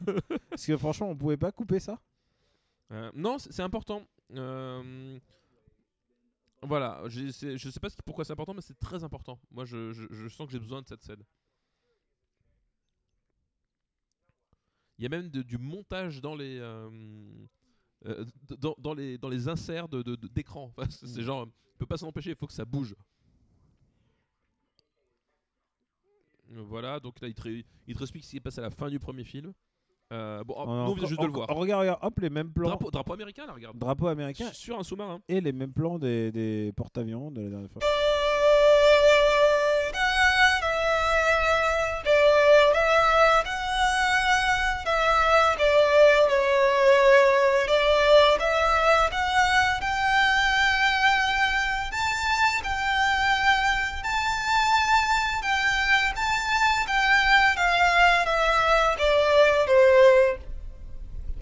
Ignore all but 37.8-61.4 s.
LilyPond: \new Staff \with { instrumentName = "violin" } { \time 4/4 \tempo 4 = 85 d''2. fis''4 | e''2 d''4 e''4 | fis''2 e''4 d''4 | cis''2 d''4 e''4 |
fis''4 g''2. | a''4 g''2 a''4~ | a''4 g''4 a''4 g''4 | f''4 e''4 d''4 c''4 | }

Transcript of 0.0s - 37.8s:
Parce que franchement, on pouvait pas couper ça. Euh, non, c'est important. Euh, Voilà, je sais pas ce qui- pourquoi c'est important, mais c'est très important. Moi, je, je- je sens que j'ai besoin de cette scène. Il y a même de- du montage dans les, euh, d- dans, dans les, dans les inserts de- de- de- d'écran. Enfin, c'est Mm. genre, on peut pas s'en empêcher, il faut que ça bouge. Euh, Voilà, donc là, il te, il te explique ce qui se passe à la fin du premier film. Euh, bon, nous, on vient juste de le voir. Regarde, regarde, hop, les mêmes plans. Drapeau, drapeau américain, là, regarde. Drapeau américain Sur un sous-marin. et les mêmes plans des, des porte-avions de la dernière fois.